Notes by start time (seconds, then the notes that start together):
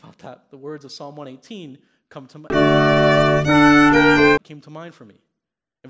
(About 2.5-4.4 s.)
2.50 D3 A3 F#4 D5
3.44 D4 A4 F#5
3.92 A#3 A#4 G5
4.16 A3 C5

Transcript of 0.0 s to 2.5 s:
about that, the words of Psalm 118 come to,